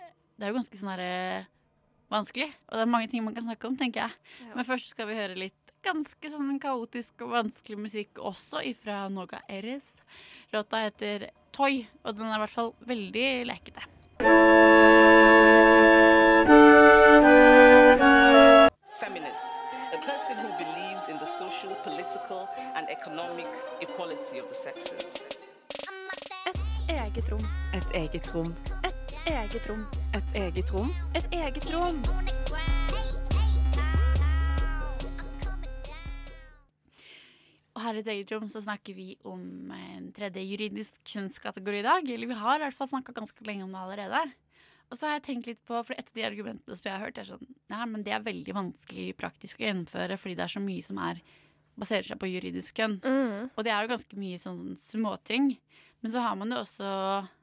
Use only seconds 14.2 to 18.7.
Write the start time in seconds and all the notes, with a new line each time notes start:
14.20 A3 E4 C#5 A5
16.44 D4 A4 F#5
17.21 B3 B4 G5
17.95 A#3 C#4 C#5 F#5
18.32 E5